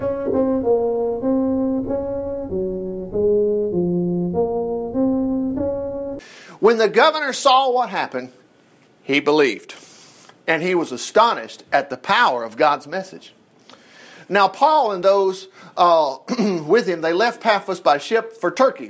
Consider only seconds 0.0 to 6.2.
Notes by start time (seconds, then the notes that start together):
0.00 C#4
0.33 C4
0.63 A#3
1.21 C4
1.87 C#4
2.49 F#3
3.12 G#3
3.71 F3
4.33 A#3
4.93 C4
5.56 C#4